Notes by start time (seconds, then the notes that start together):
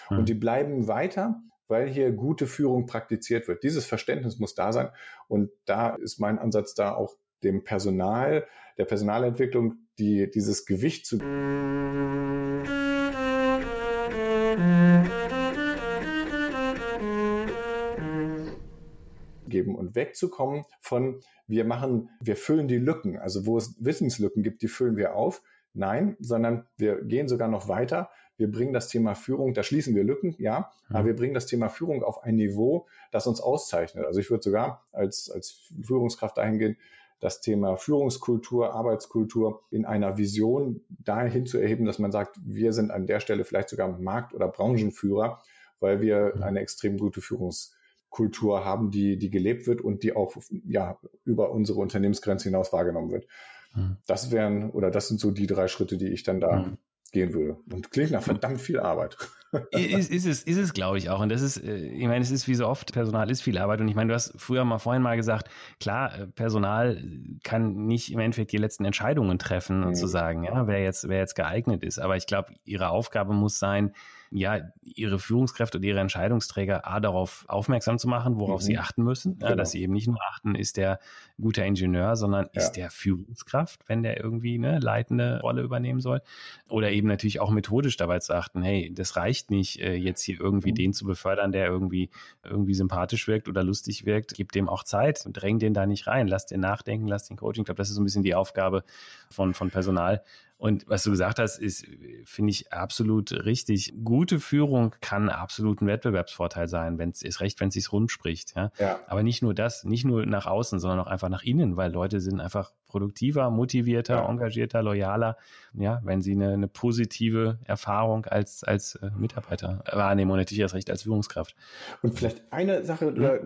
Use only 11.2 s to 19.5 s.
11.20 C#3
12.66 C#4
13.12 C4
13.63 A#3
14.12 A3
14.57 F3
15.07 A#3
15.30 C4
15.55 D4
15.77 A#3
16.03 D#4
16.29 D4
16.52 C4
16.77 A#3
16.99 G#3
17.49 A#3
17.97 D#3